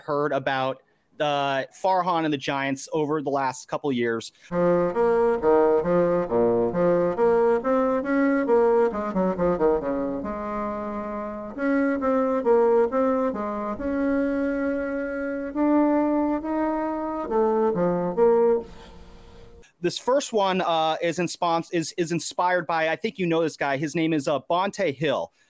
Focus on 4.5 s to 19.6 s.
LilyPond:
\new Staff \with { instrumentName = "bassoon" } { \time 4/4 \tempo 4 = 136 f4 ais4 dis4 f4 | ais,4 f4 ais4 c'4 | cis'4 ais4 gis8 fis8 f8 dis8 | cis4 gis2. |
cis'4 c'4 ais4 c'4 | gis4 cis'2.~ | cis'4 d'2 dis'4~ | dis'4 a4 f4 ais4 | }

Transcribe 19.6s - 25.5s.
This first one uh, is, is is inspired by I think you know this guy. His name is uh, Bonte Hill.